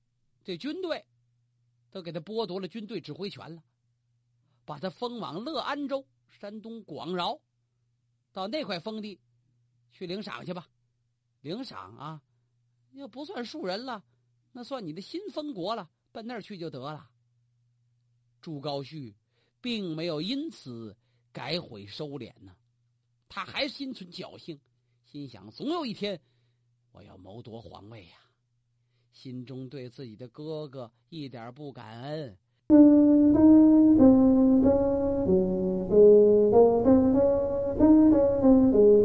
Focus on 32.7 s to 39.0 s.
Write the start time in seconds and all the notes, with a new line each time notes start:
32.70 D4
33.33 D#4
33.98 C4
34.63 C#4
35.26 F#3
35.90 G#3
36.52 A#3
36.85 C4
37.13 C#4
37.79 D#4
38.11 C#4
38.41 C4
38.72 G#3